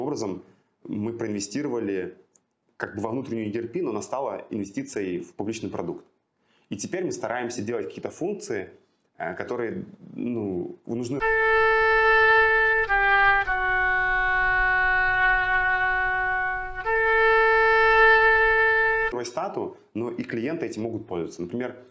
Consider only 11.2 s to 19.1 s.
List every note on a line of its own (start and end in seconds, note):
11.20 12.87 A4
12.87 13.44 G4
13.46 16.84 F#4
16.84 19.11 A4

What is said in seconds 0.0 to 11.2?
образом, мы проинвестировали как бы во внутреннюю ERP, но она стала инвестицией в публичный продукт. И теперь мы стараемся делать какие-то функции, э, которые ну, нужны